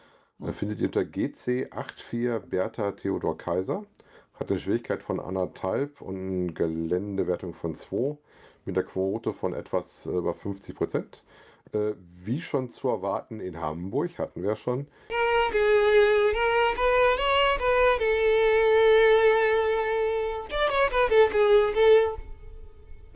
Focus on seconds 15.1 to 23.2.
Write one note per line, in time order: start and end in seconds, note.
15.10 15.51 A#4
15.52 16.33 G#4
16.33 16.75 A#4
16.76 17.17 B4
17.17 17.58 C#5
17.59 17.99 B4
17.99 20.47 A4
20.50 20.69 D5
20.69 20.90 C#5
20.90 21.09 B4
21.09 21.30 A4
21.32 21.73 G#4
21.74 22.15 A4